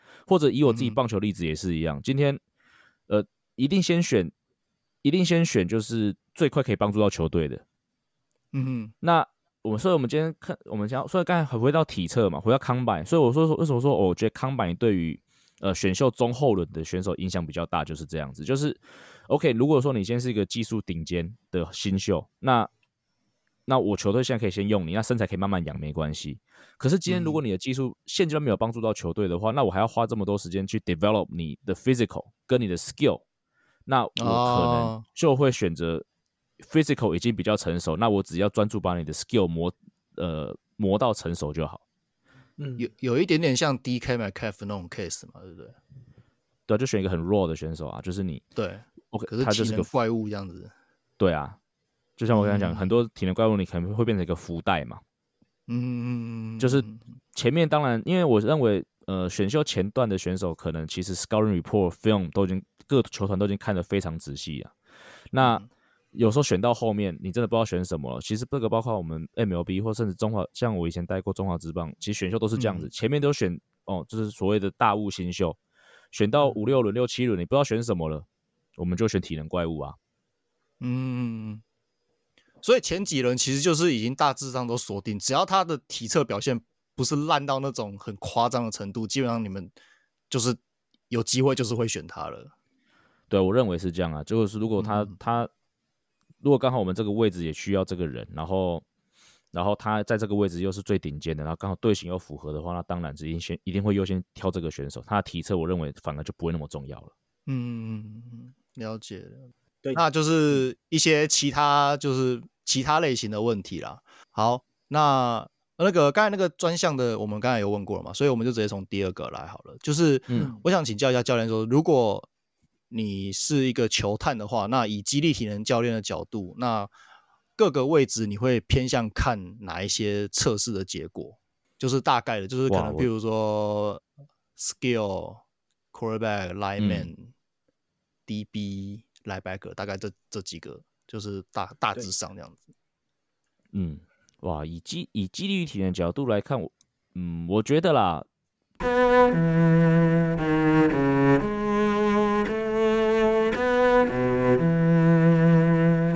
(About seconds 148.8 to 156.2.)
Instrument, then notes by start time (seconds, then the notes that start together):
cello
148.81 B3
149.32 E3
150.37 D#3
150.92 C#3
151.40 G#3
152.47 A3
153.55 B3
154.08 B2
154.58 E3